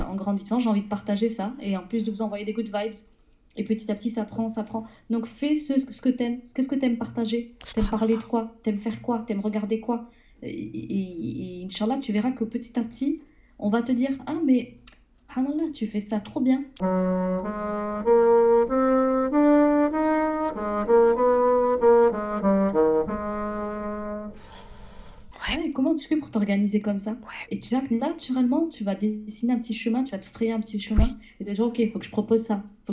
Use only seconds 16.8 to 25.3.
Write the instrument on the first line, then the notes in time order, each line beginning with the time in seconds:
bassoon
16.80 F#3
17.42 G#3
18.04 A#3
18.68 C4
19.30 D4
19.91 D#4
20.55 G#3
20.86 A#3
21.15 B3
21.80 A#3
22.11 G#3
22.41 G3
22.72 D#3
23.06 G#3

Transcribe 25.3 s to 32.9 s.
Ouais. comment tu fais pour t'organiser comme ça? Et tu vois que naturellement, tu vas dessiner un petit chemin, tu vas te frayer un petit chemin et tu vas dire, ok, il faut que je propose ça, faut